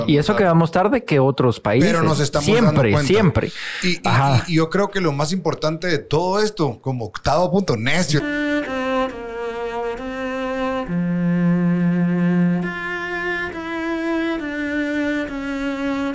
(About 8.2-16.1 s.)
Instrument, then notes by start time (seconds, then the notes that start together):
cello
8.20 D4
8.66 C4
9.09 A#3
9.98 C4
10.87 F3
12.62 F4
13.53 E4
14.39 D4
15.28 C#4